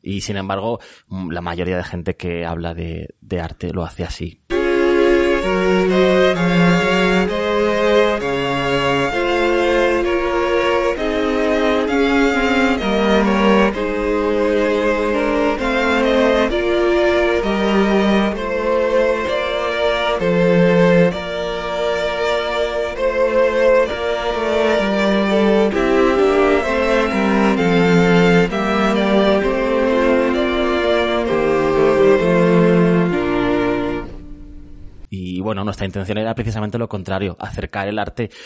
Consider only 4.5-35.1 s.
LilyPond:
<<
  \new Staff \with { instrumentName = "violin" } { \time 4/4 \tempo 4 = 65 cis''4. dis''8 f''4 dis''4 | f''2 cis''4 dis''4 | f''4 dis''8 cis''8 c''2 | f''8 dis''8 d''4 dis''4 c''4 |
d''4 c''4 d''2 | c''4 d''2 e''4~ | e''4 f''4 e''8 d''8 c''4 | d''4 c''2 ais'4 | }
  \new Staff \with { instrumentName = "violin" } { \time 4/4 gis'4 ais'8 c''8 cis''4 c''4 | cis''4 c''4 ais'4 gis'4~ | gis'4 ais'4 gis'4. ais'8 | c''4 ais'2 c''4~ |
c''8 ais'8 a'4 ais'2 | c''4 ais'4. a'8 g'4 | c''8 ais'8 a'4 g'4. f'8~ | f'4 g'4 f'2 | }
  \new Staff \with { instrumentName = "viola" } { \time 4/4 f'4 fis'4 gis'2~ | gis'4 f'2 dis'4 | cis'8 c'8 ais4 dis'4. d'8 | c'4 f'4 g'4 f'4~ |
f'1~ | f'2. e'8 d'8 | c'2 ais4 c'4~ | c'8 ais4 a16 g16 a4 d'4 | }
  \new Staff \with { instrumentName = "cello" } { \time 4/4 cis'4 fis4 f8 fis8 gis4 | cis4 a4 ais4 c'4 | cis'4 g4 gis2 | a4 ais4 g4 a4 |
ais4 f4 ais2 | a4 ais8 a8 g4 c'8 ais8 | a8 g8 f4 g4 a4 | ais4 dis4 f4 ais,4 | }
>>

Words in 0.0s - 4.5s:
Y sin embargo, la mayoría de gente que habla de, de arte lo hace así.